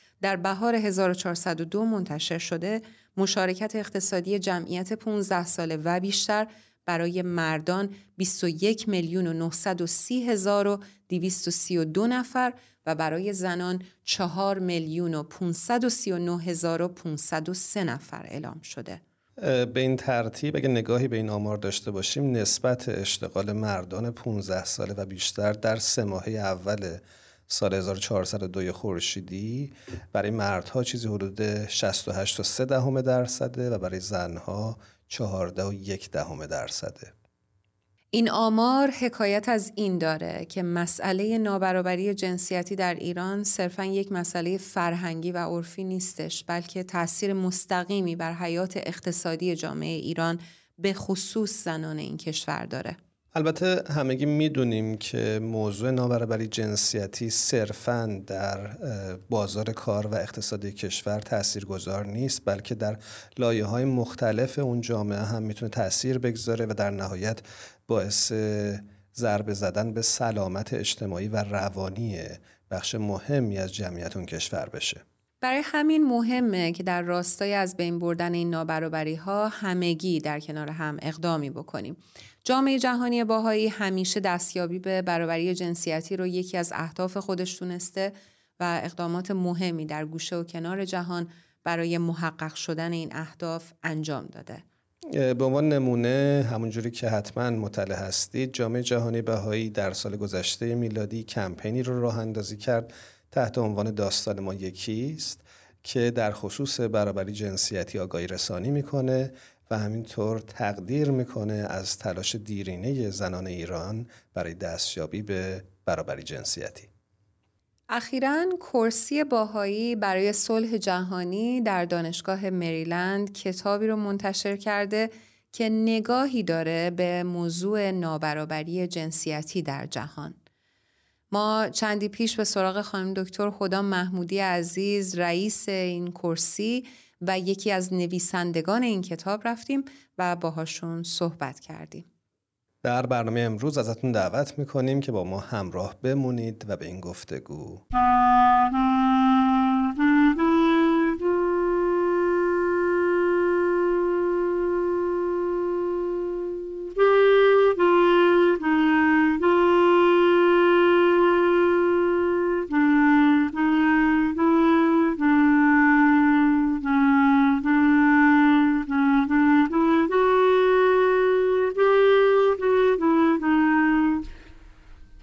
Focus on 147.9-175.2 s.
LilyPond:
\new Staff \with { instrumentName = "clarinet" } { \time 4/4 \tempo 4 = 73 b4 c'4. d'8 e'4 | f'1~ | f'2. g'4 | f'4 dis'4 f'2~ |
f'2 d'4 dis'4 | e'4 d'2 cis'4 | d'4. cis'8 d'8 e'8 fis'4~ | fis'4 g'4 fis'8 e'8 dis'4 | }